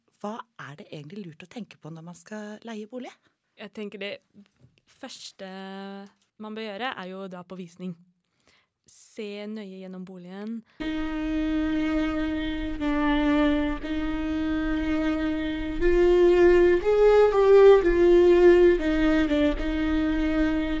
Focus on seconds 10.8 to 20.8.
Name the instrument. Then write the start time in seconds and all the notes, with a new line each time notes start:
viola
10.80 D#4
12.79 D4
13.83 D#4
15.80 F4
16.81 G#4
17.32 G4
17.82 F4
18.79 D#4
19.28 D4
19.59 D#4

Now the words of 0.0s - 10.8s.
Hva er det egentlig lurt å tenke på når man skal leie bolig? Jeg tenker det første man bør gjøre, er jo å dra på visning. Se nøye gjennom boligen.